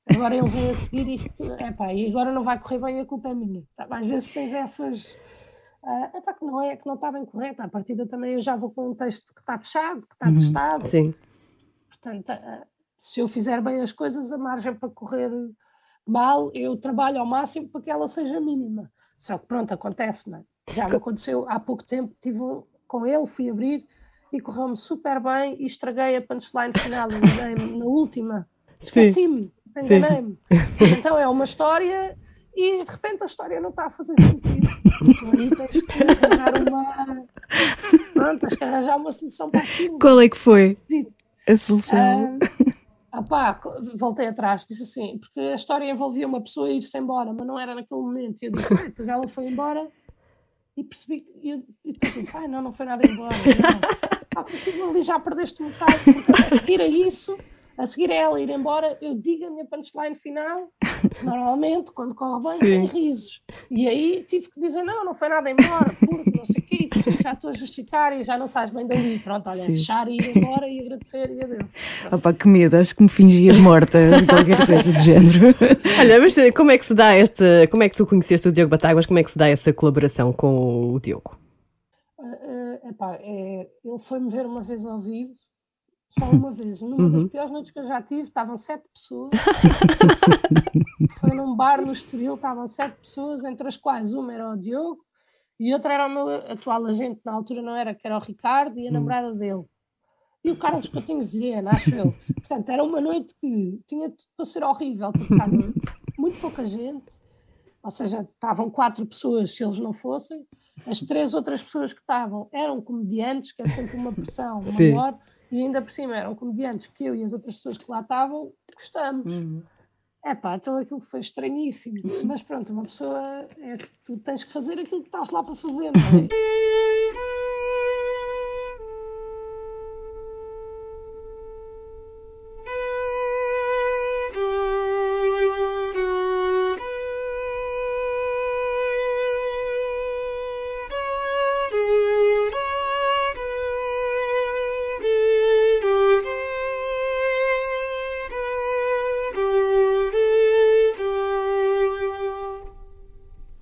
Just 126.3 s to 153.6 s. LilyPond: \new Staff \with { instrumentName = "violin" } { \time 4/4 \tempo 4 = 73 a'4 b'2 a'4~ | a'2.~ a'8. b'16~ | b'4.~ b'16 g'2 fis'16~ | fis'8. b'2.~ b'16~ |
b'4.~ b'16 cis''4 gis'4 cis''16~ | cis''8. b'2 a'4 g'16~ | g'16 c''2~ c''8 b'4~ b'16 | g'4 a'4 g'2 | }